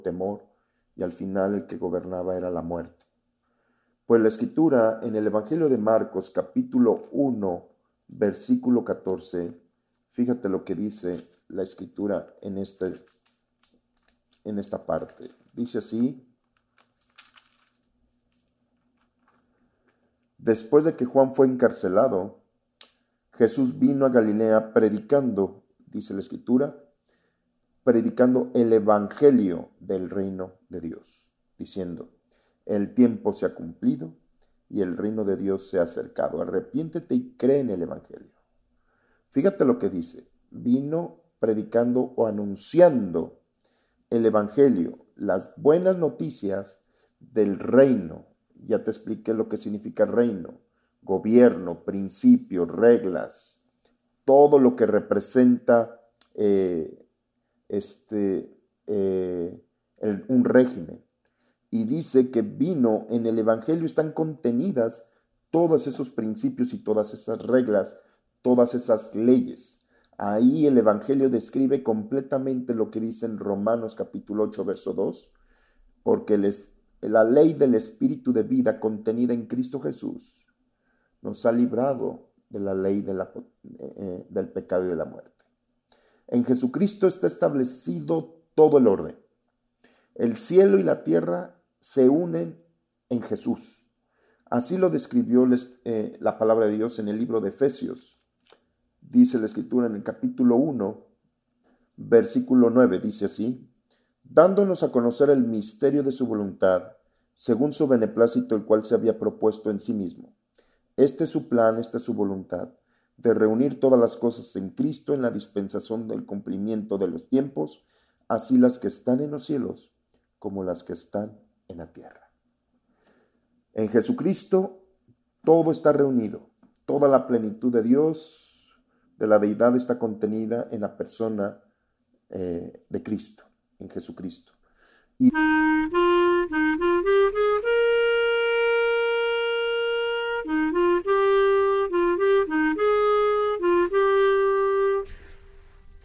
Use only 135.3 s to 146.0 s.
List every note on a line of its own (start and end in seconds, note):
135.30 135.87 D#4
135.91 136.48 F4
136.48 136.77 D#4
136.77 137.03 F4
137.03 137.31 G4
137.32 137.60 G#4
137.62 140.45 A#4
140.45 140.72 D#4
140.72 141.00 F4
141.04 141.89 G4
141.89 142.17 F4
142.17 142.46 G4
142.46 142.75 D#4
142.75 143.59 G#4
143.59 143.88 F4
143.90 145.04 G4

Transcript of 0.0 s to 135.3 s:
temor, y al final el que gobernaba era la muerte. Pues la escritura en el Evangelio de Marcos capítulo 1, versículo 14, fíjate lo que dice la escritura en, este, en esta parte. Dice así, Después de que Juan fue encarcelado, Jesús vino a Galilea predicando, dice la escritura, predicando el Evangelio del reino de Dios, diciendo, el tiempo se ha cumplido y el reino de Dios se ha acercado. Arrepiéntete y cree en el Evangelio. Fíjate lo que dice, vino predicando o anunciando el Evangelio, las buenas noticias del reino ya te expliqué lo que significa reino, gobierno, principios, reglas, todo lo que representa eh, este, eh, un régimen. Y dice que vino en el Evangelio, están contenidas todos esos principios y todas esas reglas, todas esas leyes. Ahí el Evangelio describe completamente lo que dice en Romanos capítulo 8, verso 2, porque les la ley del Espíritu de vida contenida en Cristo Jesús nos ha librado de la ley de la, eh, del pecado y de la muerte. En Jesucristo está establecido todo el orden. El cielo y la tierra se unen en Jesús. Así lo describió eh, la palabra de Dios en el libro de Efesios. Dice la escritura en el capítulo 1, versículo 9, dice así, dándonos a conocer el misterio de su voluntad, según su beneplácito el cual se había propuesto en sí mismo. Este es su plan, esta es su voluntad, de reunir todas las cosas en Cristo en la dispensación del cumplimiento de los tiempos, así las que están en los cielos como las que están en la tierra. En Jesucristo todo está reunido, toda la plenitud de Dios, de la deidad está contenida en la persona eh, de Cristo, en Jesucristo. Y